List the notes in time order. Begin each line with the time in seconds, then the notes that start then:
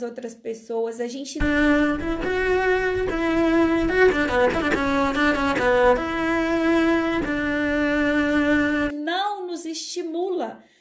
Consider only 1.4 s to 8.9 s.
1.40 D4
2.00 E4
2.24 F#4
3.10 E4
3.89 F#4
4.11 D4
4.28 B3
4.54 E4
4.61 D4
4.74 C#4
5.15 D4
5.35 C#4
5.59 B3
5.96 E4
7.25 D4